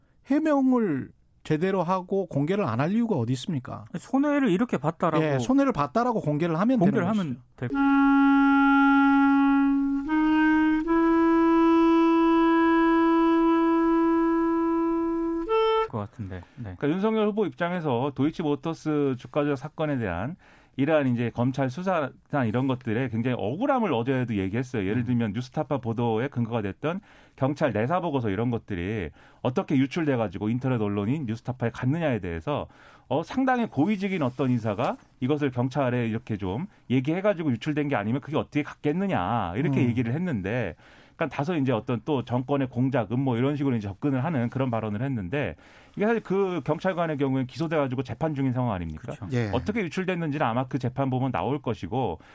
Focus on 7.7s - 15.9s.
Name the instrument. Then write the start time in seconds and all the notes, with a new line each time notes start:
clarinet
7.70 C#4
10.04 D#4
10.84 E4
15.47 A4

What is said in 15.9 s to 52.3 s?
것 같은데. 네. 그러니까 윤석열 후보 입장에서 도이치모터스 주가조작 사건에 대한 이러한 이제 검찰 수사나 이런 것들에 굉장히 억울함을 어제도 얘기했어요. 예를 음. 들면 뉴스타파 보도에 근거가 됐던 경찰 내사 보고서 이런 것들이 어떻게 유출돼 가지고 인터넷 언론인 뉴스타파에 갔느냐에 대해서 어 상당히 고위직인 어떤 인사가 이것을 경찰에 이렇게 좀 얘기해 가지고 유출된 게 아니면 그게 어떻게 갔겠느냐 이렇게 음. 얘기를 했는데 그러니까 다소 이제 어떤 또 정권의 공작, 음모 이런 식으로 이제 접근을 하는 그런 발언을 했는데 이게 사실 그 경찰관의 경우에 기소돼 가지고 재판 중인 상황 아닙니까? 그렇죠. 예. 어떻게 유출됐는지는 아마 그 재판 보면 나올 것이고